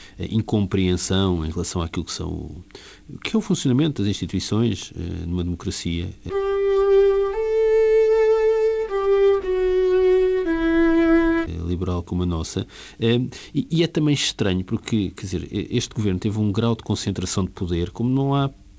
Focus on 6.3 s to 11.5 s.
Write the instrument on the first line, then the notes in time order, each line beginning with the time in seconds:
viola
6.30 G4
7.33 A4
8.88 G4
9.43 F#4
10.45 E4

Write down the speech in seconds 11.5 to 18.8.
liberal como a nossa. E é também estranho porque quer dizer este governo teve um grau de concentração de poder como não há